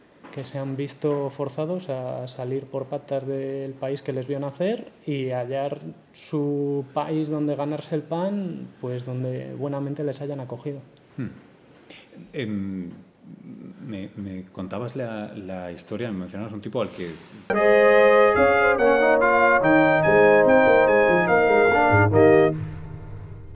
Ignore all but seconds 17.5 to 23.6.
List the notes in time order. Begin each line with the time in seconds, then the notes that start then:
17.50 G#3 G#4 D#5
17.57 C5
18.34 C#4 C#5 F5
18.61 C5
18.77 A#3 C#4 C#5 F#5
19.00 D#4
19.20 F4 F5
19.61 D#3 D#4 G5
20.02 G#3 C5 G#5
20.45 C4 G5
20.66 A#3
20.87 G#3 G#5
21.08 F3
21.26 A#3 A#4 F5
21.47 G#3
21.69 A#3 D4
21.89 G#2 G#4
22.10 D#3 A#3 G4 D#5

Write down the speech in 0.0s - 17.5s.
que se han visto forzados a salir por patas del país que les vio nacer y hallar su país donde ganarse el pan, pues donde buenamente les hayan acogido. Hmm. Em, me, contabas la, historia, me mencionabas un tipo al que